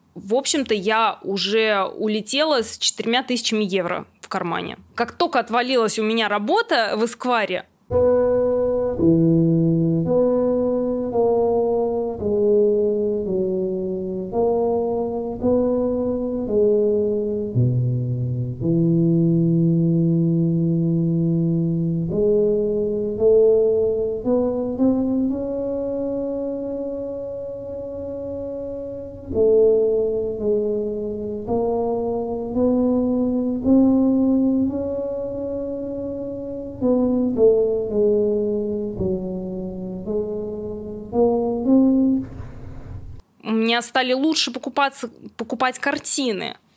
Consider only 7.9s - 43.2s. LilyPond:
\new Staff \with { instrumentName = "tuba" } { \time 4/4 \tempo 4 = 56 b4 e4 b4 ais4 | gis4 fis4 ais4 b4 | gis4 b,4 e2~ | e4~ e16 gis4 a4 b8 c'16~ |
c'16 cis'2.~ cis'8. | a4 gis4 ais4 b4 | c'4 cis'2 b8 a8 | gis4 fis4 gis4 ais8 c'8 | }